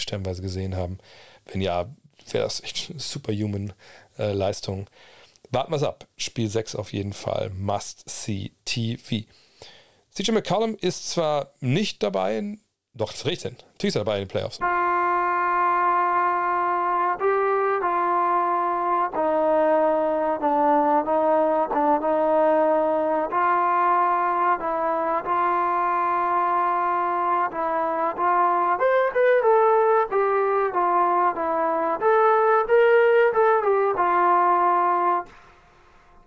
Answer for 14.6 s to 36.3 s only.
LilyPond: \new Staff \with { instrumentName = "trombone" } { \time 4/4 \tempo 4 = 93 f'1 | g'4 f'2 dis'4~ | dis'4 d'4 dis'4 d'8 dis'8~ | dis'4. f'2 e'8~ |
e'8 f'2.~ f'8 | e'4 f'4 c''8 b'8 a'4 | g'4 f'4 e'4 a'4 | ais'4 a'8 g'8 f'2 | }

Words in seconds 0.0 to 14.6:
stellenweise gesehen haben. Wenn ja, wäre das echt superhuman äh, Leistung. Warten wir es ab. Spiel 6 auf jeden Fall. Must see TV. CJ McCollum ist zwar nicht dabei, doch, das riecht denn. Natürlich ist er dabei in den Playoffs.